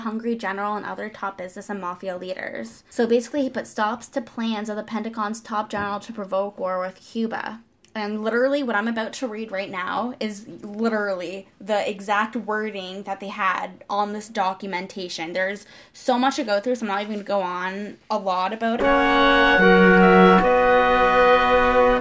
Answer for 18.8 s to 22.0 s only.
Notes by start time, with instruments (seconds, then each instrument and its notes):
18.80 cello A#3, trombone C#4, clarinet C#5, oboe F#5
19.58 cello F#3, trombone F#4, clarinet A#4
20.01 oboe E5
20.41 cello B3, clarinet B4, oboe D#5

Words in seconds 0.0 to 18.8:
hungry general and other top business and mafia leaders. So basically, he put stops to plans of the Pentagon's top general to provoke war with Cuba. And literally, what I'm about to read right now is literally the exact wording that they had on this documentation. There's so much to go through, so I'm not even going to go on a lot about